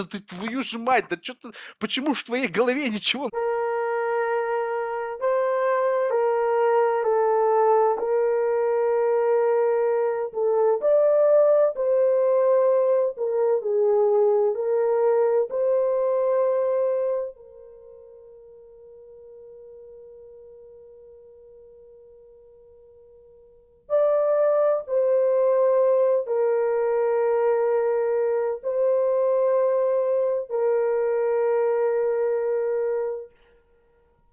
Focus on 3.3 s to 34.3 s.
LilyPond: \new Staff \with { instrumentName = "horn" } { \time 4/4 \tempo 4 = 64 ais'2 c''4 ais'4 | a'4 ais'2~ ais'8 a'8 | d''4 c''4. ais'8 gis'4 | ais'4 c''2 ais'4~ |
ais'1~ | ais'2 d''4 c''4~ | c''8 ais'2~ ais'8 c''4~ | c''4 ais'2. | }